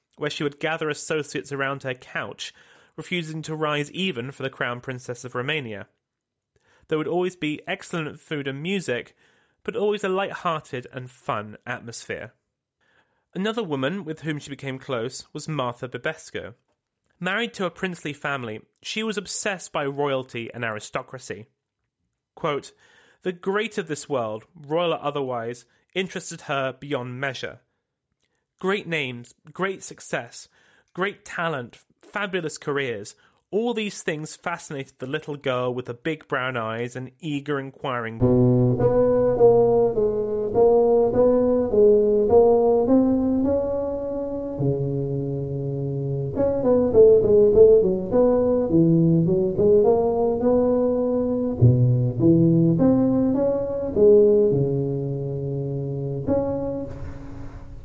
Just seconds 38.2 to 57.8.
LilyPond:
\new Staff \with { instrumentName = "tuba" } { \time 4/4 \tempo 4 = 103 b,4 b4 ais4 gis4 | ais4 b4 gis4 ais4 | c'4 cis'2 cis4~ | cis2 cis'8 b8 a8 gis8 |
a8 fis8 b4 e4 fis8 gis8 | ais4 b2 b,4 | e4 c'4 cis'4 gis4 | cis2. cis'4 | }